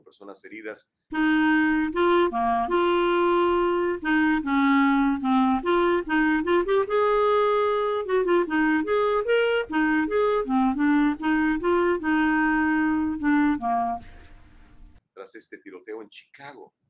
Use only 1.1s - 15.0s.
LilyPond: \new Staff \with { instrumentName = "clarinet" } { \time 4/4 \tempo 4 = 149 dis'2 f'4 ais4 | f'2.~ f'16 dis'8.~ | dis'16 cis'2 c'4 f'8.~ | f'16 dis'4 f'8 g'8 gis'4.~ gis'16~ |
gis'4~ gis'16 fis'8 f'8 dis'4 gis'8.~ | gis'16 ais'4 dis'4 gis'4 c'8. | d'4 dis'4 f'4 dis'4~ | dis'2 d'4 ais4 | }